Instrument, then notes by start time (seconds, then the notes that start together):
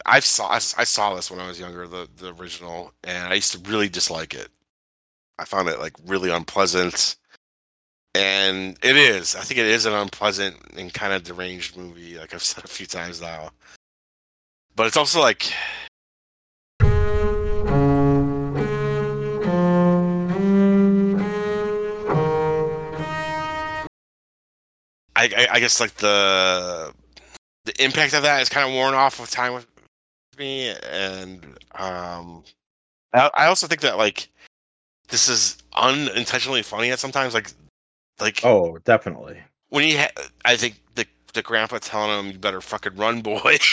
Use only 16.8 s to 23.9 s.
double bass
16.81 G#3
17.69 C#3
18.58 G#3
19.45 F3
20.32 G3
21.20 G#3
22.13 D#3
22.99 D#4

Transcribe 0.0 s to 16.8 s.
I saw. I saw this when I was younger, the the original, and I used to really dislike it. I found it like really unpleasant, and it is. I think it is an unpleasant and kind of deranged movie. Like I've said a few times now, but it's also like,